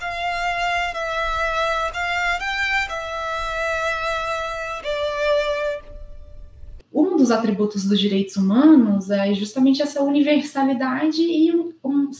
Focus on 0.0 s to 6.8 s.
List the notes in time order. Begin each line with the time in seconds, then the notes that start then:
0.00 F5
0.94 E5
1.93 F5
2.39 G5
2.89 E5
4.83 D5